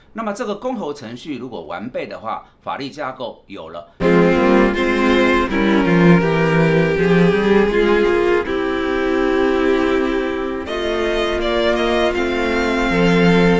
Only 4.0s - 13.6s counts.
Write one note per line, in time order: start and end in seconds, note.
4.00 4.35 F3
4.00 4.36 G#3
4.00 4.73 C4
4.00 4.74 F4
4.37 4.73 G3
4.37 4.74 A#3
4.73 5.47 G#3
4.73 5.50 C4
4.73 5.47 F4
4.73 5.48 C5
5.49 5.85 G3
5.49 6.24 C#4
5.49 5.85 E4
5.49 6.97 A#4
5.85 6.21 F3
5.85 6.20 F4
6.20 6.95 E3
6.20 11.38 C4
6.20 7.68 G4
6.97 7.32 F3
6.97 8.45 G#4
7.32 7.67 G3
7.67 8.04 G#3
7.67 8.45 F4
8.08 8.45 A#3
8.45 10.65 C4
8.45 10.67 E4
8.45 10.66 G4
10.65 11.39 A3
10.65 12.90 F4
10.65 11.40 D#5
11.38 12.12 A#3
11.38 12.13 A#3
11.38 11.75 D5
11.75 12.12 D#5
12.14 12.90 A3
12.14 13.60 C4
12.14 13.60 F5
12.90 13.60 F3
12.90 13.60 A4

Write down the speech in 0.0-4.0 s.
那么，这个公投程序如果完备的话，法律架构有了。